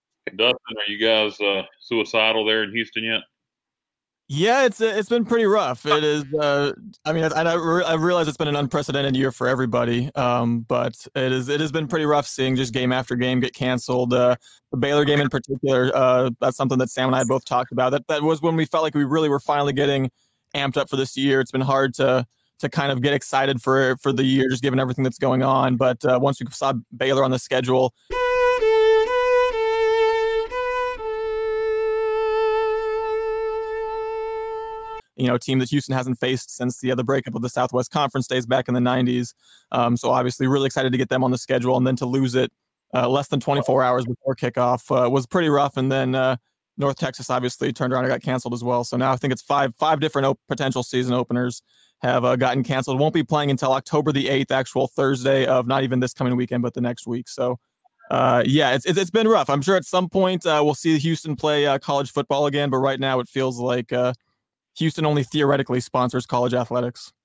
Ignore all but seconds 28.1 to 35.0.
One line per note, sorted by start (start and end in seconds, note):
28.12 28.59 B4
28.59 29.06 A4
29.06 29.51 B4
29.51 30.46 A4
30.50 30.97 B4
30.97 35.00 A4